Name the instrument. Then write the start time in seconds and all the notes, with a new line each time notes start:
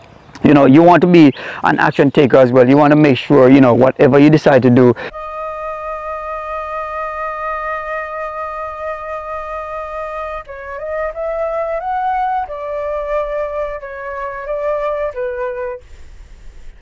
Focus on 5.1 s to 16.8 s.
flute
5.10 D#5
10.46 C#5
10.78 D#5
11.14 E5
11.80 F#5
12.47 D5
13.80 C#5
14.46 D5
15.14 B4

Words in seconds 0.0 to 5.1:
you know you want to be an action taker as well. You want to make sure you know whatever you decide to do